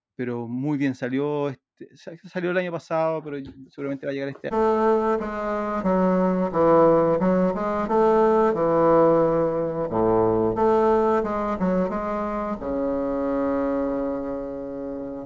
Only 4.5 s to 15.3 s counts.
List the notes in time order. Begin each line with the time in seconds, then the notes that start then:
4.51 A3
5.19 G#3
5.83 F#3
6.52 E3
7.19 F#3
7.54 G#3
7.87 A3
8.53 E3
9.89 A2
10.55 A3
11.23 G#3
11.59 F#3
11.89 G#3
12.60 C#3